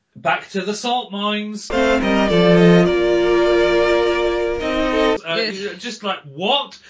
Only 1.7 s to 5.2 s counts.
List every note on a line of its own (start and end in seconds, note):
1.70 2.00 A3
1.70 2.28 C4
1.70 1.99 C5
1.70 2.00 F5
2.00 2.30 G3
2.00 2.29 A#4
2.00 2.29 D#5
2.28 2.87 F3
2.28 4.59 F4
2.28 2.84 A4
2.28 2.56 D5
2.56 2.85 D#5
2.84 4.61 A#3
2.84 4.86 A#4
2.84 4.58 D5
4.59 5.17 C4
4.59 5.17 D#4
4.59 5.17 D#5
4.90 5.17 A4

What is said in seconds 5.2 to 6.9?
Uh, Yeah. Just like what?